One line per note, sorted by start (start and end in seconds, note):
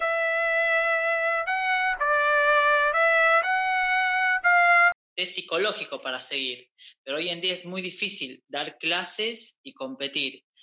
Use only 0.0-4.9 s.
0.00 1.46 E5
1.46 1.95 F#5
1.99 2.93 D5
2.93 3.42 E5
3.42 4.41 F#5
4.43 4.92 F5